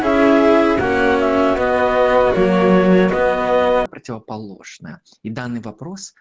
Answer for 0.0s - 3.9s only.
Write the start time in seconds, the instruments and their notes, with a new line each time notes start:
0.00 double bass C#4, cello E4, violin G#4, clarinet E5
0.79 double bass A#3, cello C#4, violin F#4, clarinet F#5
1.19 clarinet E5
1.53 double bass B3, cello B3, clarinet D#5
2.33 cello F#3, double bass A#3, clarinet C#5
3.09 cello B3, double bass B3, clarinet D#5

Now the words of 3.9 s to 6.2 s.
противоположное. И данный вопрос